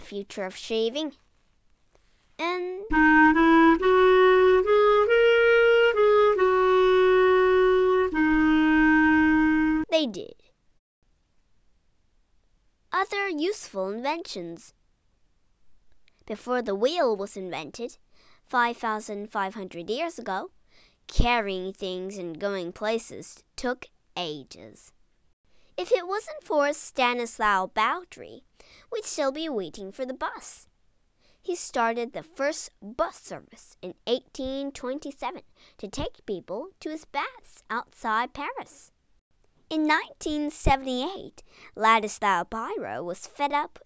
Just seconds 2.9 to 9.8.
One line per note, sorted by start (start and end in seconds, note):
2.91 3.33 D#4
3.33 3.77 E4
3.79 4.63 F#4
4.63 5.07 G#4
5.07 5.94 A#4
5.94 6.35 G#4
6.35 8.09 F#4
8.12 9.84 D#4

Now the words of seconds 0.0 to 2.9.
future of shaving. And